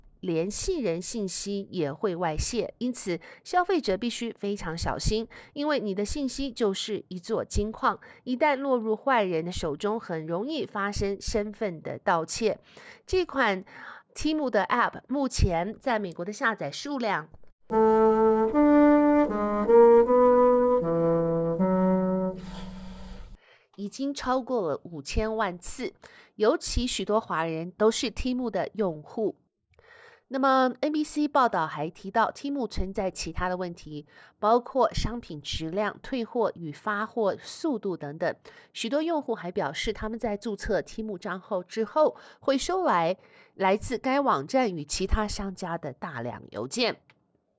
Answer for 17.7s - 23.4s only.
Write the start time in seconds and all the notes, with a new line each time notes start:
17.70 A3
18.52 D4
19.28 G#3
19.66 A#3
20.04 B3
20.80 E3
21.57 F#3